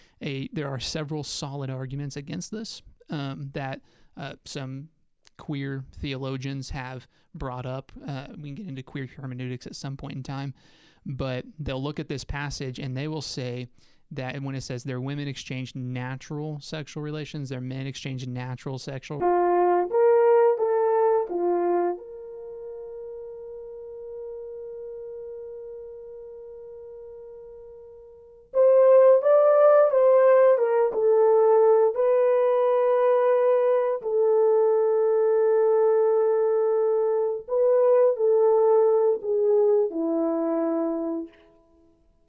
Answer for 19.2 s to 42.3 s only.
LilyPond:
\new Staff \with { instrumentName = "horn" } { \time 4/4 \tempo 4 = 87 f'4 ais'4 a'4 f'4 | ais'1~ | ais'1~ | ais'4. c''4 d''4 c''8~ |
c''8 ais'8 a'4. b'4.~ | b'4. a'2~ a'8~ | a'2~ a'8 b'4 a'8~ | a'4 gis'4 e'2 | }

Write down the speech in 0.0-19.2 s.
a there are several solid arguments against this um, that uh, some queer theologians have brought up. Uh, we can get into queer hermeneutics at some point in time, but they'll look at this passage and they will say that when it says their women exchanged natural sexual relations, their men exchanged natural sexual